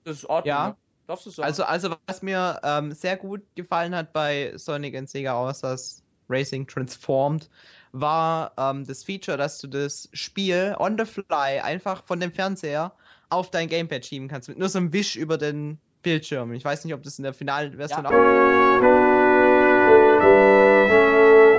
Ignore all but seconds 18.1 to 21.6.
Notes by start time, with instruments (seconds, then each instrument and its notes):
18.10 tuba A#3, trombone C#4, horn F#4, trumpet C#5
18.79 tuba B3, trombone D4, trumpet B4
19.86 tuba A3
20.19 tuba G3, horn B4, trumpet E5
20.88 tuba A3, trombone C#4, horn A4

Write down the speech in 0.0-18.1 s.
Das ist Ordnung. Ja. ne? Darfst du sagen? Also, also was mir ähm, sehr gut gefallen hat bei Sonic and Sega All-Stars Racing Transformed, war ähm, das Feature, dass du das Spiel on the fly einfach von dem Fernseher auf dein Gamepad schieben kannst, mit nur so einem Wisch über den Bildschirm. Ich weiß nicht, ob das in der finalen Version Ja.